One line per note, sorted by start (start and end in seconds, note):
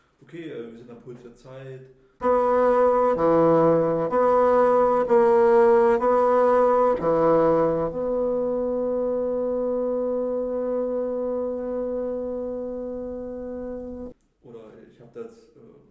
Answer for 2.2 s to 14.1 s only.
2.21 3.16 B3
3.16 4.09 E3
4.09 5.04 B3
5.08 5.99 A#3
5.99 6.94 B3
7.00 7.90 E3
7.90 14.09 B3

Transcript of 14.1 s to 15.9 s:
oder ich habe das äh,